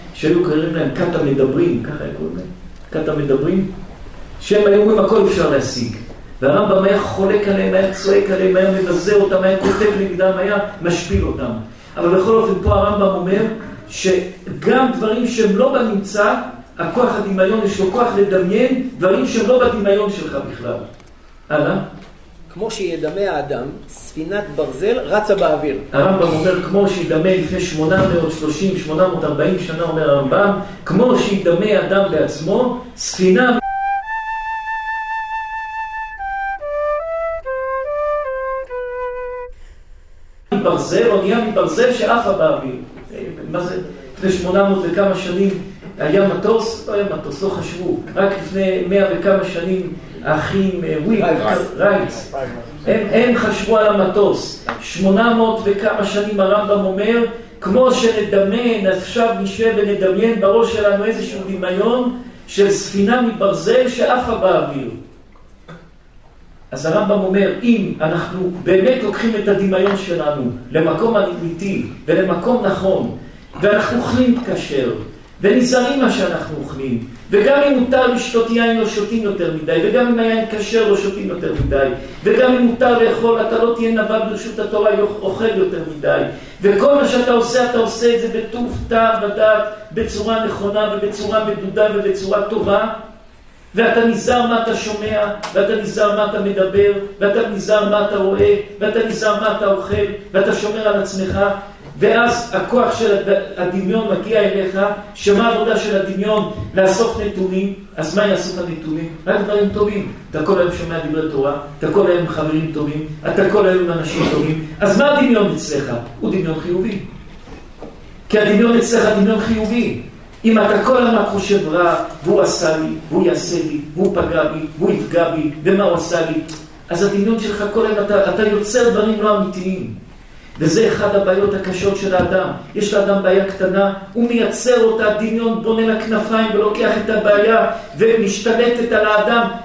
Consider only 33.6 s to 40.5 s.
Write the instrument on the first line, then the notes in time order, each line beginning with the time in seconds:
flute
33.60 G5
34.01 A5
36.18 G5
36.60 D5
36.99 E5
37.44 C5
37.84 D5
38.24 C5
38.68 B4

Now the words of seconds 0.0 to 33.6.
שהיו קוראים להם כת המדברים, ככה היו קוראים להם, כת המדברים, שהם היו אומרים הכל אפשר להשיג. והרמב"ם היה חולק עליהם, היה צועק עליהם, היה מבזה אותם, היה כותב נגדם, היה משפיל אותם. אבל בכל אופן פה הרמב"ם אומר שגם דברים שהם לא בנמצא, הכוח הדמיון, יש לו כוח לדמיין דברים שהם לא בדמיון שלך בכלל. הלאה. כמו שידמה האדם, ספינת ברזל רצה באוויר. הרמב"ם אומר, כמו שידמה לפני 830, 840 שנה, אומר הרמב"ם, כמו שידמה אדם בעצמו, ספינה